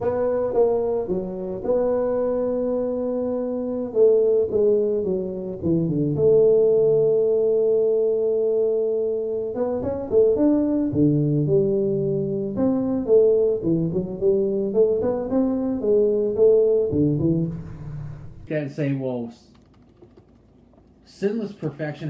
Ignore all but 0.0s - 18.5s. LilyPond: \new Staff \with { instrumentName = "tuba" } { \time 4/4 \tempo 4 = 110 b4 ais4 fis4 b4~ | b2.~ b16 a8.~ | a16 gis4 fis4 e8 d8 a8.~ | a1~ |
a4. b8 cis'8 a8 d'4 | d4 g2 c'4 | a4 e8 fis8 g4 a8 b8 | c'4 gis4 a4 d8 e8 | }